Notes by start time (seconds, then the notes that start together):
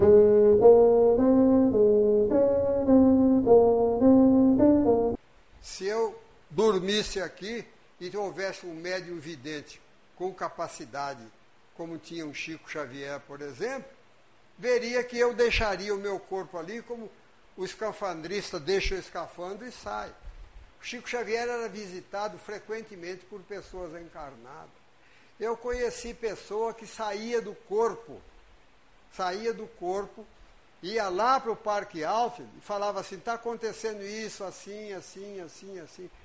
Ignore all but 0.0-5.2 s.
0.00 G#3
0.60 A#3
1.17 C4
1.72 G#3
2.30 C#4
2.86 C4
3.46 A#3
4.00 C4
4.59 D4
4.85 A#3